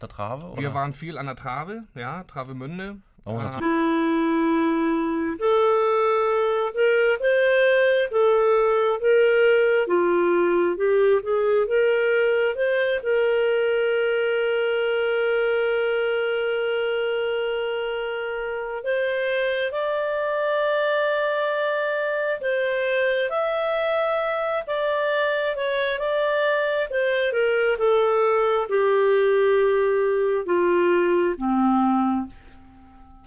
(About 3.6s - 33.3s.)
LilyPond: \new Staff \with { instrumentName = "clarinet" } { \time 4/4 \tempo 4 = 67 e'2 a'4. ais'8 | c''4 a'4 ais'4 f'4 | g'8 gis'8 ais'4 c''8 ais'4.~ | ais'1~ |
ais'4 c''4 d''2~ | d''4 c''4 e''4. d''8~ | d''8 cis''8 d''4 c''8 ais'8 a'4 | g'2 f'4 c'4 | }